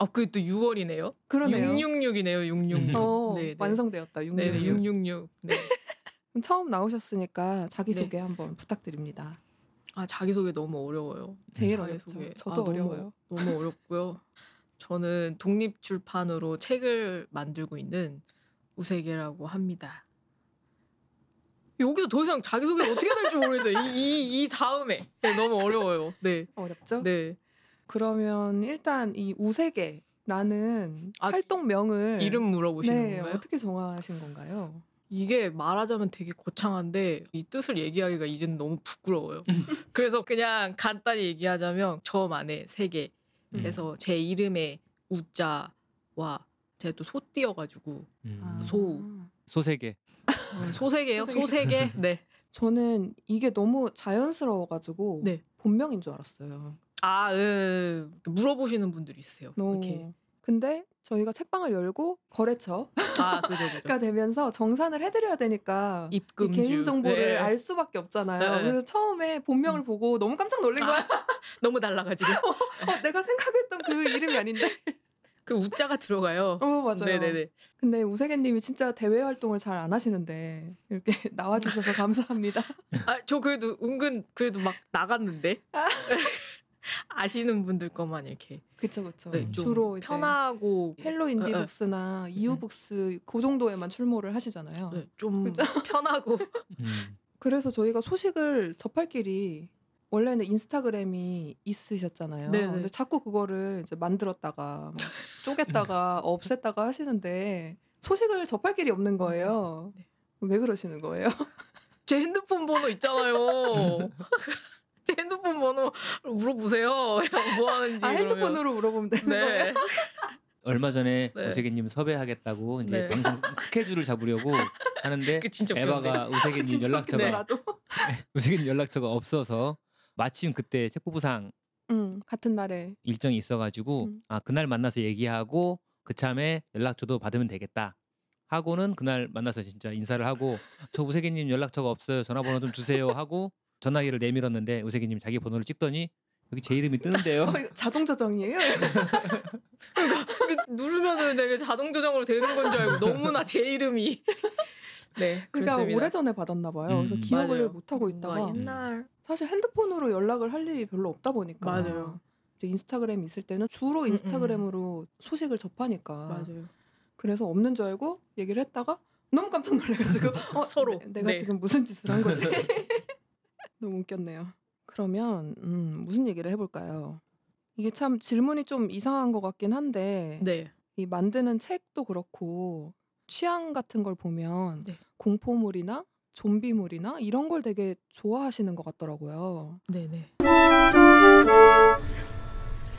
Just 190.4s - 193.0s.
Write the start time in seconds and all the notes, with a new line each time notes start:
190.40 C#4 E4 E5 A5
190.70 G5
190.91 D4 F4 D5 F5
191.17 G4
191.43 A3 A4 C#5 E5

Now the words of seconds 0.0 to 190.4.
아 그게 또 6월이네요. 그러네요. 666이네요. 666. 어, 네, 네. 완성되었다. 666. 네, 네, 666. 네. 그럼 처음 나오셨으니까 자기소개 네. 한번 부탁드립니다. 아 자기소개 너무 어려워요. 제일. 어렵죠. 저도 아, 너무- 어려워요. 너무 어렵고요. 저는 독립 출판으로 책을 만들고 있는 우세계라고 합니다. 여기서 더 이상 자기소개 어떻게 될지 모르겠어요. 이, 이, 이 다음에. 네, 너무 어려워요. 네. 어렵죠? 네. 그러면 일단 이 우세계라는 아, 활동명을 이름 물어보시는 네, 건가요? 어떻게 정하신 건가요? 이게 말하자면 되게 거창한데 이 뜻을 얘기하기가 이제는 너무 부끄러워요. 그래서 그냥 간단히 얘기하자면 저만의 세계에서 음. 제 이름의 우자와 제가 또 소띠여가지고 음. 아. 소우. 소세계. 음, 소세계요? 소세계. 네. 저는 이게 너무 자연스러워가지고 네. 본명인 줄 알았어요. 아, 음, 물어보시는 분들이 있어요. 너무. 이렇게. 근데 저희가 책방을 열고 거래처가 아. 되면서 정산을 해드려야 되니까 이 입금주. 개인 정보를 네. 알 수밖에 없잖아요. 네. 그래서 처음에 본명을 보고 너무 깜짝 놀란 거야. 너무 달라가지고. 어, 내가 생각했던 그 이름이 아닌데. 그 우자가 들어가요. 어 맞아요. 네네네. 근데 우세계님이 진짜 대외 활동을 잘 안 하시는데 이렇게 나와주셔서 감사합니다. 아, 저 그래도 은근 그래도 막 나갔는데. 아시는 분들 것만 이렇게 그쵸 그쵸. 네, 좀 주로 이제 편하고 헬로 네, 인디북스나 이후북스 그 정도에만 출몰을 하시잖아요. 네, 좀 편하고 음. 그래서 저희가 소식을 접할 길이 원래는 인스타그램이 있으셨잖아요. 네네. 근데 자꾸 그거를 이제 만들었다가 막 쪼갰다가 없앴다가 하시는데 소식을 접할 길이 없는 거예요. 네. 왜 그러시는 거예요? 제 핸드폰 번호 있잖아요. 제 핸드폰 번호 물어보세요. 뭐 하는지. 아 그러면. 핸드폰으로 물어보면 되는 네. 거예요? 얼마 전에 네. 우세계님 섭외하겠다고 이제 네. 방송 스케줄을 잡으려고 하는데 그 에바가 우세계님 진짜 연락처가 나도. 우세계님 연락처가 없어서 마침 그때 책부부상 응, 같은 날에. 일정이 있어가지고 음. 아 그날 만나서 얘기하고 그참에 연락처도 받으면 되겠다 하고는 그날 만나서 진짜 인사를 하고 저 우세기님 연락처가 없어요. 전화번호 좀 주세요 하고 전화기를 내밀었는데 우세기님 자기 번호를 찍더니 여기 제 이름이 뜨는데요. 어, 자동 저장이에요? 누르면은 내가 자동 조정으로 되는 건 줄 알고 너무나 제 이름이 네 그러니까 그렇습니다. 오래전에 받았나 봐요. 그래서 음, 기억을 맞아요. 못 하고 있다가 옛날 사실 핸드폰으로 연락을 할 일이 별로 없다 보니까 맞아요. 이제 인스타그램 있을 때는 주로 음, 인스타그램으로 소식을 접하니까 맞아요. 그래서 없는 줄 알고 얘기를 했다가 너무 깜짝 놀라가지고 어, 서로. 내, 가 네. 지금 무슨 짓을 한 거지? 너무 웃겼네요. 그러면 음, 무슨 얘기를 해볼까요? 이게 참 질문이 좀 이상한 것 같긴 한데 네. 이 만드는 책도 그렇고 취향 같은 걸 보면 네. 공포물이나 좀비물이나 이런 걸 되게 좋아하시는 것 같더라고요. 네네.